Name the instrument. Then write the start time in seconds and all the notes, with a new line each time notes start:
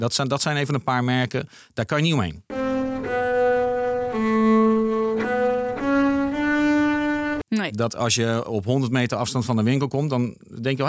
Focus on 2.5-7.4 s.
double bass
2.50 C4
3.05 B3
4.13 A3
5.23 B3
5.79 C#4
6.31 D4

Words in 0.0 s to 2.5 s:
Dat zijn, dat zijn even een paar merken. Daar kan je niet omheen.